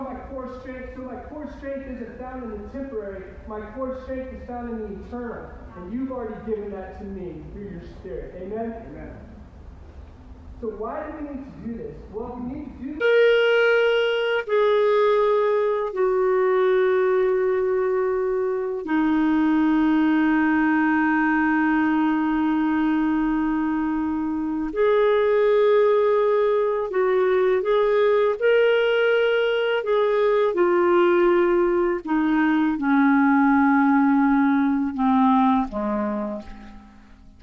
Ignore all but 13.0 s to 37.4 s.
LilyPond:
\new Staff \with { instrumentName = "clarinet" } { \time 4/4 \tempo 4 = 82 ais'2 gis'2 | fis'1 | dis'1~ | dis'1 |
gis'2. fis'4 | gis'4 ais'2 gis'4 | f'2 dis'4 cis'4~ | cis'2 c'4 gis4 | }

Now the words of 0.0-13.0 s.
my core strength, so my core strength isn't found in the temporary. My core strength is found in the eternal. And you've already given that to me through your spirit. Amen? Amen. So why do we need to do this? Well, we need to do